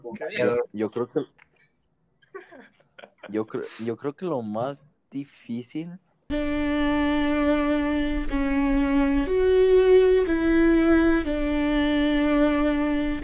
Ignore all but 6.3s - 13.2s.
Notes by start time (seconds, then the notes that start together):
6.30 D4
8.29 C#4
9.26 F#4
10.26 E4
11.24 D4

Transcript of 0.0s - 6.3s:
yo creo que yo creo yo creo que lo más difícil